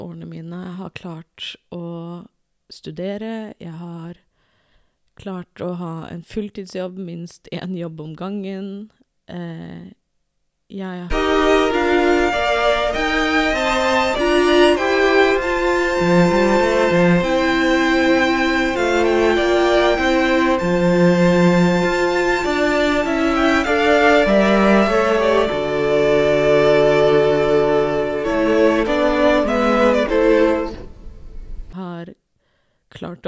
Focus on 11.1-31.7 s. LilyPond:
<<
  \new Staff \with { instrumentName = "violin" } { \time 4/4 \tempo 4 = 98 dis''4 f''2 g''4 | a''4 ais''4 g''4 a''4~ | a''2 g''2~ | g''8 f''8 g''2~ g''8 a''8~ |
a''1 | g''8 f''4 e''4. d''4~ | d''1 | cis''4 d''4 e''8. d''16 c''4 | }
  \new Staff \with { instrumentName = "violin" } { \time 4/4 ais'2 d''4 dis''4~ | dis''4 d''4 c''2~ | c''1~ | c''4. d''4 c''4.~ |
c''2~ c''8 d''4 e''8~ | e''8 d''2 cis''4 a'8~ | a'1~ | a'2 b'4 a'4 | }
  \new Staff \with { instrumentName = "viola" } { \time 4/4 g'4 f'4 ais'2 | c''4 f'4 g'4 f'4~ | f'2 e'2~ | e'8 f'2 e'4 f'8~ |
f'2.~ f'8 e'8~ | e'8 a'4 ais'4 a'8 g'8 fis'8~ | fis'1 | e'4 d'4 b4 e'4 | }
  \new Staff \with { instrumentName = "cello" } { \time 4/4 dis'4 d'4 ais4 dis'4 | c'4 d'4 e'4 f'4 | f8 g8 a8 f8 c'2~ | c'8 a4 ais4 c'4 f8~ |
f4. f'4 d'4 cis'8~ | cis'8 d'4 g4 a4 d8~ | d1 | a4 b4 gis4 a4 | }
>>